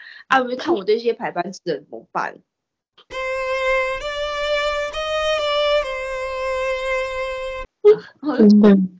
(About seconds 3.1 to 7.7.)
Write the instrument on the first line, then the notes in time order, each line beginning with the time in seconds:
violin
3.12 C5
4.00 D5
4.93 D#5
5.39 D5
5.83 C5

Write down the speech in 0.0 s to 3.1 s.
啊？因为看我这些排班制怎么办？